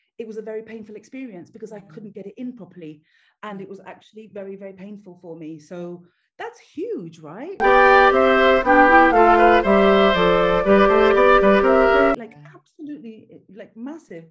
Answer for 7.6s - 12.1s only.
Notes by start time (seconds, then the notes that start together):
7.60 B3 G4 D5 G5
8.11 C4 C5 E5
8.63 B3 D4 G4 G5
8.88 E4
9.10 A3 F4 A4 F5
9.37 B4
9.62 G3 G4 C5 E5
10.14 F3 A4 D5
10.64 G3 G4 B4
10.88 A3 C5
11.14 B3 D5
11.41 G3 B4
11.61 C4 A#4 E5
11.93 C#4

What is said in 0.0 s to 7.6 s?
it was a very painful experience because I mm. couldn't get it in properly. And it was actually very, very painful for me. So that's huge, right?